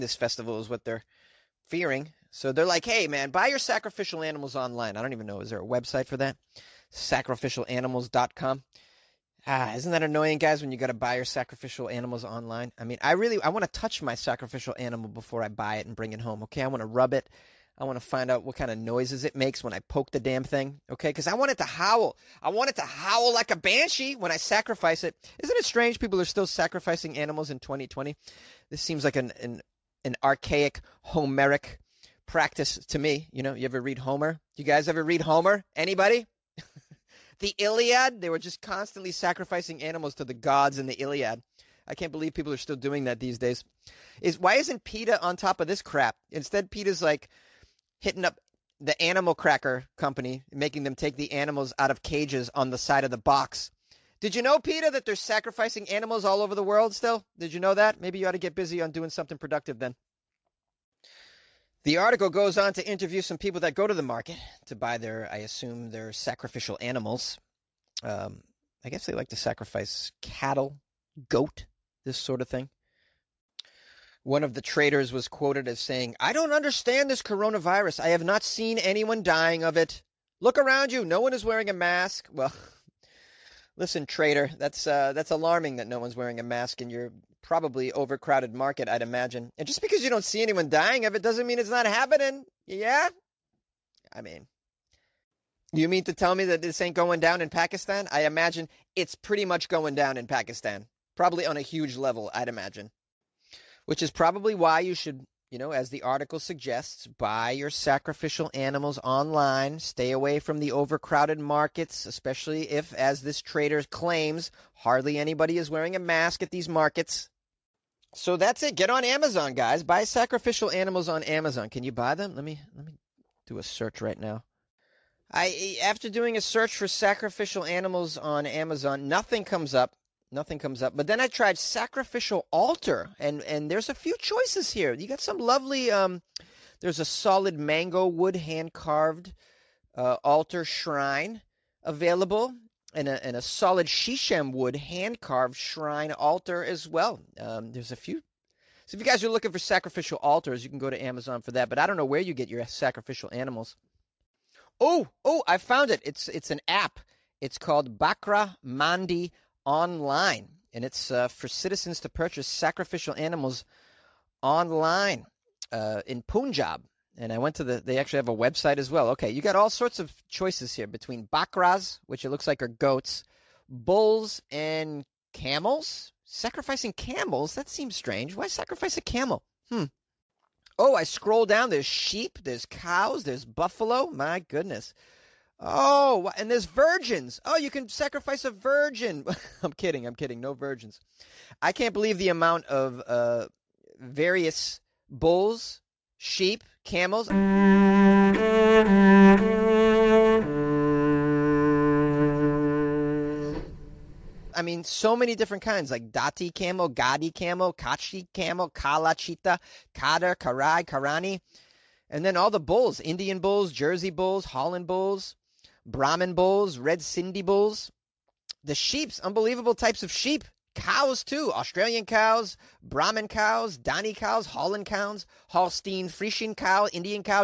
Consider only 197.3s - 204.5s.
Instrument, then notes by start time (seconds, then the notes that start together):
cello
197.30 G3
198.36 A3
198.86 G3
199.38 A3
200.42 D3